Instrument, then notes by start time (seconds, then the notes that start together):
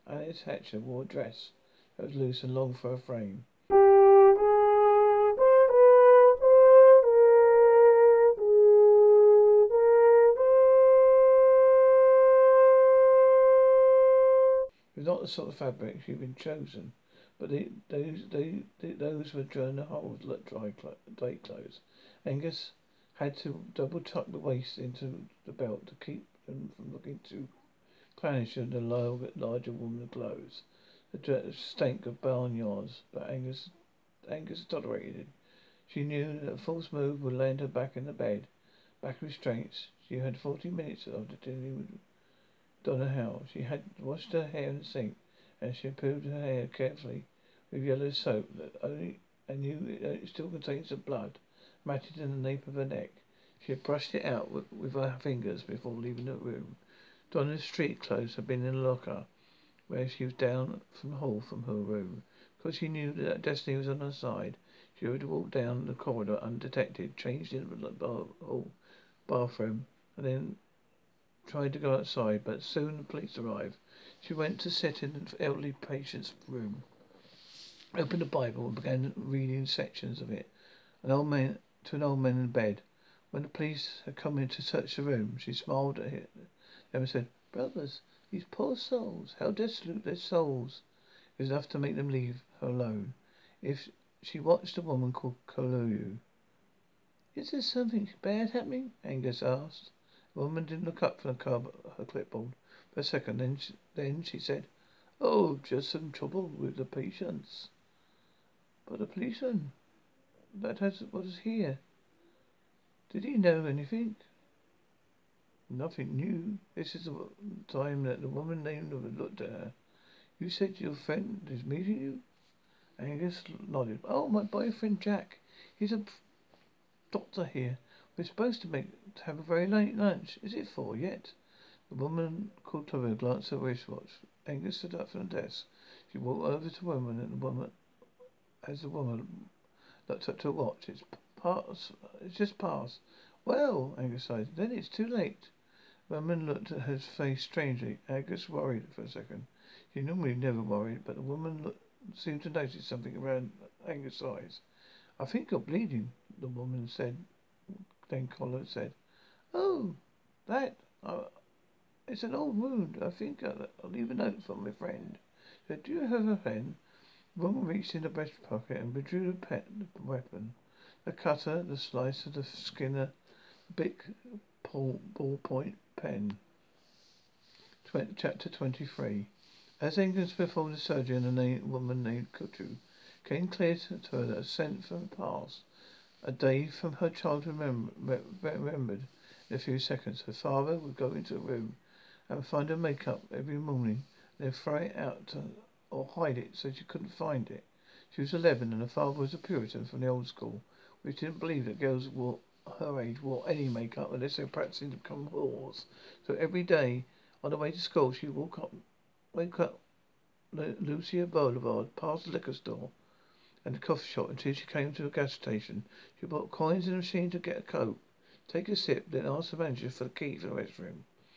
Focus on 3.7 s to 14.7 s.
horn
3.70 G4
4.36 G#4
5.37 C5
5.68 B4
6.40 C5
7.03 A#4
8.37 G#4
9.70 A#4
10.36 C5